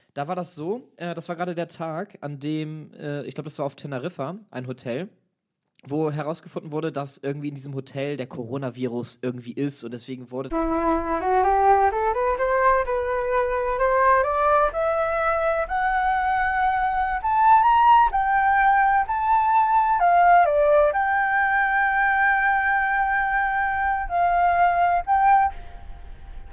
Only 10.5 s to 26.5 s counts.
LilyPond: \new Staff \with { instrumentName = "flute" } { \time 4/4 \tempo 4 = 128 e'4. fis'8 g'4 a'8 b'8 | c''4 b'2 c''4 | d''4 e''2 fis''4~ | fis''2~ fis''16 a''4 ais''8.~ |
ais''16 g''2 a''4.~ a''16~ | a''16 f''4 d''4 g''4.~ g''16~ | g''1~ | g''4 f''2 g''4 | }